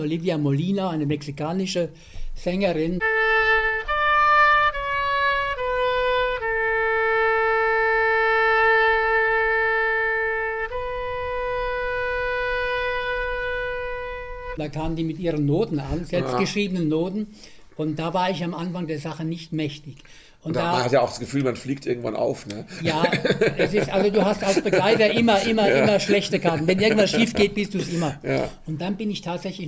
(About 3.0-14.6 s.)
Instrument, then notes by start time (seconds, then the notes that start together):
oboe
3.00 A4
3.87 D5
4.72 C#5
5.56 B4
6.40 A4
10.70 B4